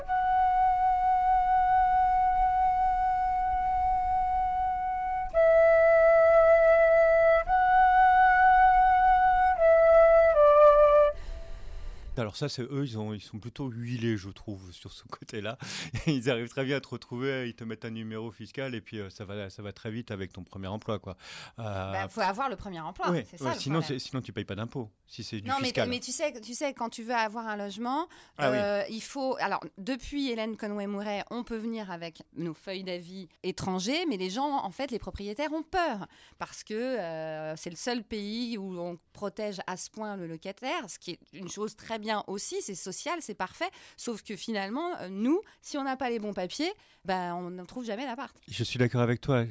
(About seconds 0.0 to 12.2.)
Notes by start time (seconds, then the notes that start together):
0.00 F#5
5.33 E5
7.45 F#5
9.56 E5
10.34 D5